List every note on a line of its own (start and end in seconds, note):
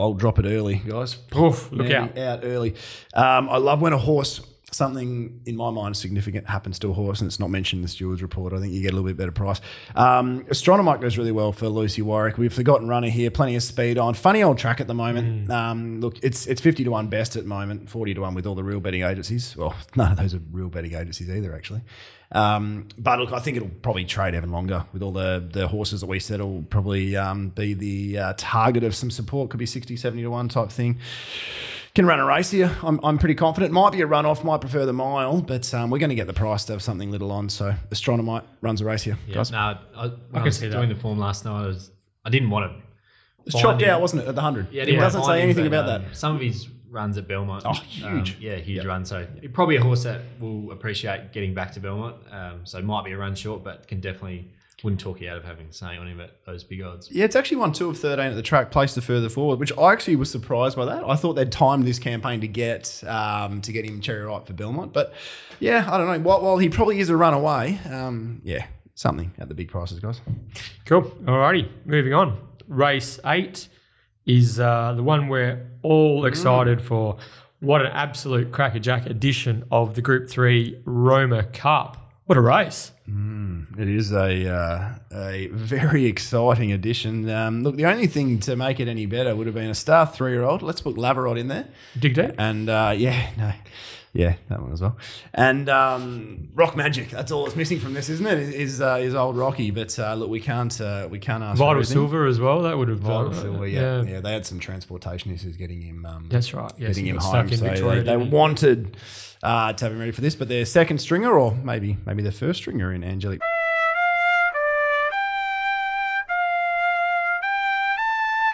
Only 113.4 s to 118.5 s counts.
113.40 113.94 E5
113.94 114.51 F5
114.53 115.10 D5
115.11 116.25 G5
116.28 117.42 F5
117.42 117.97 G5
117.97 118.53 A5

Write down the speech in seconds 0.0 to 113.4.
I'll drop it early, guys. Oof, look out. out early. Um, I love when a horse something in my mind significant happens to a horse and it's not mentioned in the stewards report. I think you get a little bit better price. Um, Astronomite goes really well for Lucy Warwick. We've forgotten runner here, plenty of speed on. Funny old track at the moment. Um, look, it's it's fifty to one best at the moment, forty to one with all the real betting agencies. Well, none of those are real betting agencies either, actually. Um, but look, I think it'll probably trade even longer with all the, the horses that we said will probably um, be the uh, target of some support. Could be 60, 70 to 1 type thing. Can run a race here. I'm, I'm pretty confident. Might be a run off, might prefer the mile, but um, we're going to get the price to have something little on. So Astronomite runs a race here. Yeah, guys. no, I, when I, can was see that. doing the form last night, I was I didn't want to. It's chopped out, wasn't it, at the 100? Yeah, I it didn't doesn't find say him, anything but, about um, that. Some of his runs at Belmont. Oh, um, huge. yeah, huge run. So probably a horse that will appreciate getting back to Belmont. Um, so it might be a run short, but can definitely wouldn't talk you out of having something on him at those big odds. Yeah, it's actually won two of 13 at the track, placed the further forward, which I actually was surprised by that. I thought they'd timed this campaign to get um, to get him cherry ripe for Belmont. But yeah, I don't know. While, while he probably is a runaway, um, yeah, something at the big prices, guys. Cool. Alrighty, moving on. Race eight is uh, the one we're all excited for. What an absolute crackerjack edition of the Group Three Roma Cup. What a race! It is a uh, a very exciting addition. Um, look, the only thing to make it any better would have been a star three year old. Let's put Lavarod in there. Dig deep. And uh, yeah, no, yeah, that one as well. And um, Rock Magic. That's all that's missing from this, isn't it? Is uh, is old Rocky? But uh, look, we can't uh, we can't ask for Vital everything. Silver as well. That would have Vital Silver, yeah, yeah, They had some transportation issues getting him. Um, That's right. Yes, getting him home. stuck in so Victoria. they, they wanted uh, to have him ready for this, but their second stringer, or maybe maybe the first stringer in Angelic